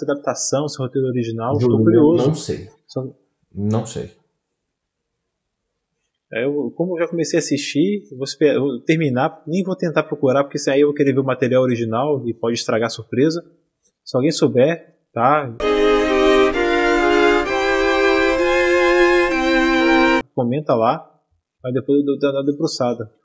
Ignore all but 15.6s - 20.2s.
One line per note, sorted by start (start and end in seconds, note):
15.60 16.53 C4
15.60 16.53 D#4
15.60 16.07 G#4
15.60 16.52 D#5
16.08 16.54 G4
16.53 17.45 D4
16.53 17.47 F4
16.53 16.99 A#4
16.53 17.45 F5
16.99 17.43 G#4
17.43 18.39 E4
17.43 18.36 G4
17.43 19.77 C5
17.43 18.37 G5
18.37 19.29 F4
18.37 19.32 F4
18.37 19.30 G#5
19.29 20.21 C4
19.29 20.21 E4
19.29 20.21 G5
19.78 20.21 A#4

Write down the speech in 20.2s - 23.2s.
Comenta lá. Aí depois eu dou uma debruçada.